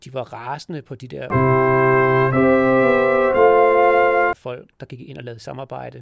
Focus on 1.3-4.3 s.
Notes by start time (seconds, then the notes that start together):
1.30 C3 E4 G4 C5
2.31 C4 G4 C5 E5
2.82 B3
3.33 A3 F4 F5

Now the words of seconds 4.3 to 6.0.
folk, der gik ind og lavede samarbejde